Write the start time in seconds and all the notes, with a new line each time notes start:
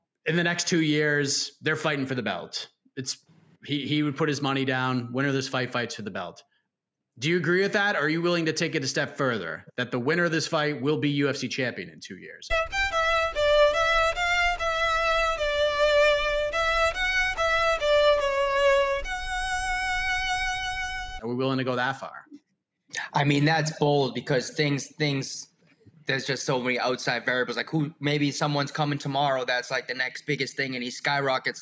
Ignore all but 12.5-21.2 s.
12.50 E5
12.71 G5
12.91 E5
13.35 D5
13.73 E5
14.15 F5
14.59 E5
15.37 D5
16.52 E5
16.94 F#5
17.37 E5
17.80 D5
18.19 C#5
19.04 F#5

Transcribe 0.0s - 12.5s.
in the next two years, they're fighting for the belt. It's he, he would put his money down. Winner of this fight fights for the belt. Do you agree with that? Or are you willing to take it a step further? That the winner of this fight will be UFC champion in two years?